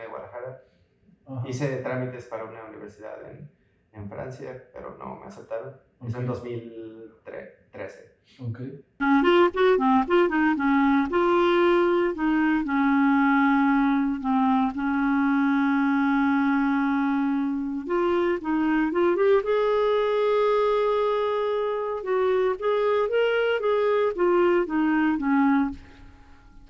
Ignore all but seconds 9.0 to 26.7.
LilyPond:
\new Staff \with { instrumentName = "clarinet" } { \time 4/4 \tempo 4 = 115 cis'8 f'8 fis'8 c'8 f'8 dis'8 cis'4 | f'2 dis'4 cis'4~ | cis'2 c'4 cis'4~ | cis'1~ |
cis'4 f'4 dis'4 f'8 g'8 | gis'1~ | gis'4 fis'4 gis'4 ais'4 | gis'4 f'4 dis'4 cis'4 | }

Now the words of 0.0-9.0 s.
de Guadalajara Hice trámites para una universidad en, en, Francia, pero no me aceptaron. Okay. en 2013. Ok.